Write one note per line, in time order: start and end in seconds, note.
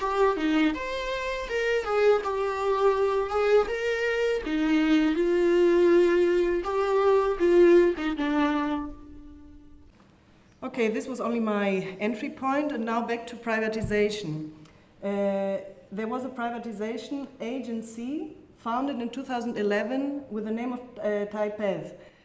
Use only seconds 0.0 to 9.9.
0.00 0.36 G4
0.36 0.73 D#4
0.74 1.48 C5
1.49 1.85 A#4
1.85 2.22 G#4
2.23 3.30 G4
3.30 3.67 G#4
3.67 4.41 A#4
4.45 5.14 D#4
5.14 6.62 F4
6.64 7.38 G4
7.39 7.94 F4
7.97 8.16 D#4
8.16 8.90 D4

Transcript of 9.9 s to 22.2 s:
Uh, okay, this was only my entry point, and now back to privatization. Uh, there was a privatization agency founded in 2011 with the name of uh, TAIPED